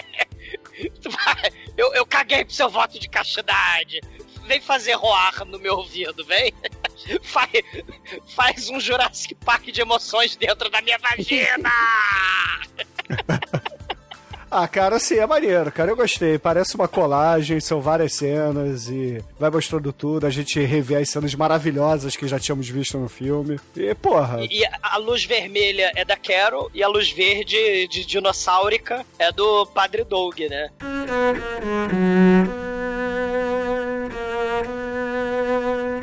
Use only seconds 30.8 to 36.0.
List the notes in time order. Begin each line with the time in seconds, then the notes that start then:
30.81 C#4
31.08 B3
31.37 A#3
31.61 G#3
31.91 F#3
32.45 B3
34.11 A#3
34.64 B3